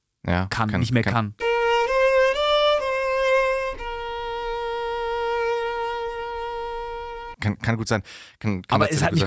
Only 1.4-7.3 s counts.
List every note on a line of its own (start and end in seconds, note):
1.40 1.87 A#4
1.87 2.34 C5
2.34 2.79 D5
2.79 3.74 C5
3.78 7.34 A#4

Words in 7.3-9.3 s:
Kann, kann gut sein. Kann, kann Aber es hat mich sein.